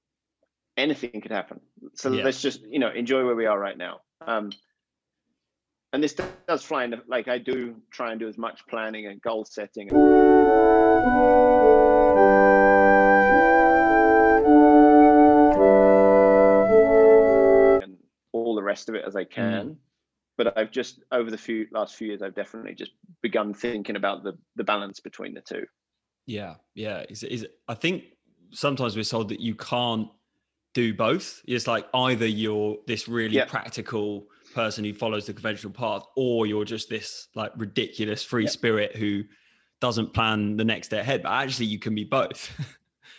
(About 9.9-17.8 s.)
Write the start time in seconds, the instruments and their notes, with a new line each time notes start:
9.90 tuba D4, horn F#4 A4, flute F#5
10.43 tuba C#4, horn E4
11.02 tuba B3, horn D4 B4
11.60 tuba A3
12.14 tuba G3, flute G5
13.30 tuba C#4, horn E4
13.86 horn A4
14.41 horn D4, tuba D4, flute F#5
15.55 tuba G3, horn B4, flute E5
16.68 tuba A3, horn C#4 A4
17.26 horn G4